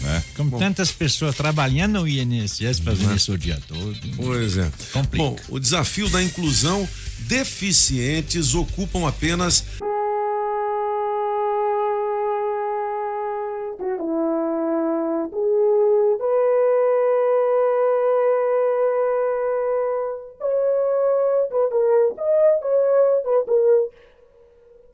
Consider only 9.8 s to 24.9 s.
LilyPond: \new Staff \with { instrumentName = "horn" } { \time 4/4 \tempo 4 = 136 gis'1~ | gis'1~ | gis'4 fis'8 e'2~ e'8~ | e'8 gis'2 b'4.~ |
b'1~ | b'1 | cis''2~ cis''8 b'8 ais'4 | dis''4 cis''4. b'8 ais'4 | }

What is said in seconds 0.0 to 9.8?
É. Com tantas pessoas trabalhando no INSS, fazendo isso o dia todo. Pois é. Complica. Bom, o desafio da inclusão, deficientes ocupam apenas